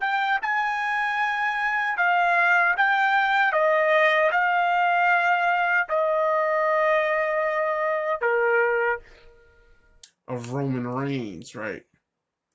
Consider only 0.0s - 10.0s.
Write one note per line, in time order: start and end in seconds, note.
0.00 0.39 G5
0.41 1.97 G#5
1.97 2.74 F5
2.76 3.52 G5
3.52 4.30 D#5
4.31 5.87 F5
5.88 8.21 D#5
8.21 8.99 A#4